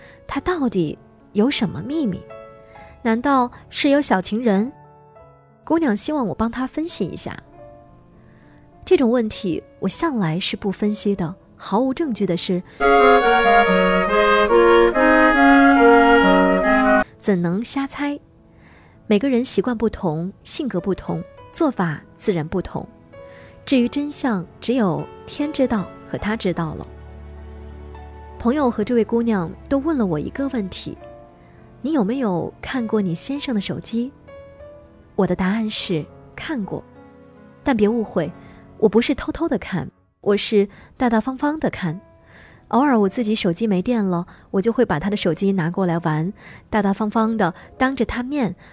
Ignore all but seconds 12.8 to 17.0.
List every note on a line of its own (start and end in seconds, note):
12.80 12.99 C#4
12.80 13.20 G#4
12.80 14.07 C#5
12.80 13.19 F5
12.99 13.20 C4
13.19 13.44 A#3
13.19 14.05 A#4
13.19 13.41 F#5
13.43 13.65 G#3
13.43 13.64 F5
13.64 14.06 F#3
13.64 14.47 D#5
14.06 14.48 G#3
14.06 14.49 G#4
14.06 14.48 C5
14.47 14.91 A#3
14.47 14.92 F4
14.47 14.91 A#4
14.47 14.89 C#5
14.91 15.32 C4
14.91 15.34 D#4
14.91 15.75 G#4
14.91 15.34 D#5
15.32 15.74 C#4
15.32 16.60 C#4
15.32 16.20 F5
15.75 16.21 A#3
15.75 16.60 A#4
16.21 16.64 F#3
16.21 17.03 D#5
16.60 17.03 G#3
16.60 17.03 C4
16.60 16.83 G#4
16.84 17.03 F#4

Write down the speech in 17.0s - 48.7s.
怎能瞎猜？每个人习惯不同，性格不同，做法自然不同。至于真相，只有天知道。可他知道了。朋友和这位姑娘都问了我一个问题：你有没有看过你先生的手机？我的答案是看过，但别误会，我不是偷偷的看，我是大大方方的看。偶尔我自己手机没电了，我就会把他的手机拿过来玩，大大方方的当着他面。